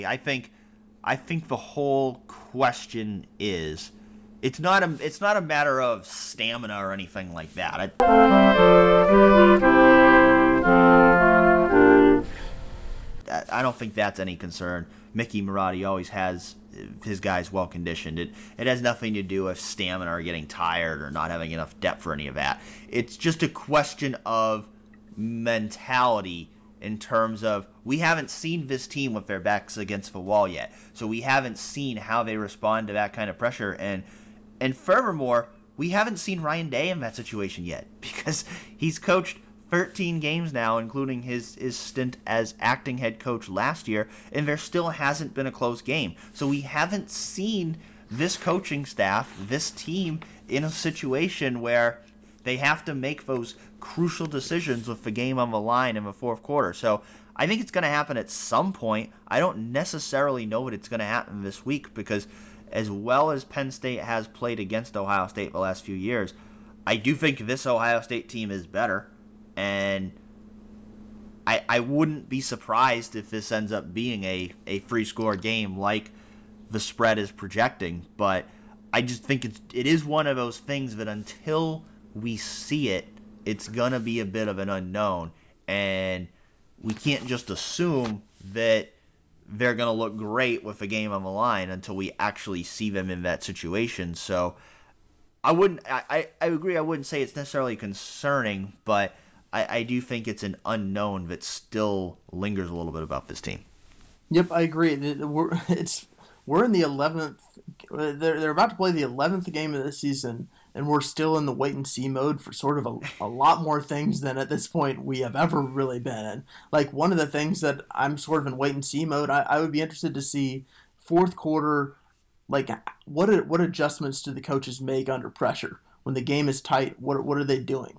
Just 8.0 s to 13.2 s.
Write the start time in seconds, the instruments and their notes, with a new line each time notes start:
8.00 clarinet C4, oboe C5, flute F5
8.06 bassoon A3
8.28 bassoon G3, flute E5
8.53 bassoon F3, clarinet A4, flute D5
9.07 bassoon G3, clarinet G4, oboe B4
9.33 clarinet F4
9.59 bassoon C3, clarinet E4, oboe G4, flute C5
10.61 bassoon F3, clarinet C4, oboe F4, flute A4
11.16 clarinet A3, flute F4
11.68 bassoon A#2, clarinet D4, flute G4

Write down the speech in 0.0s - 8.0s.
I think I think the whole question is it's not a it's not a matter of stamina or anything like that.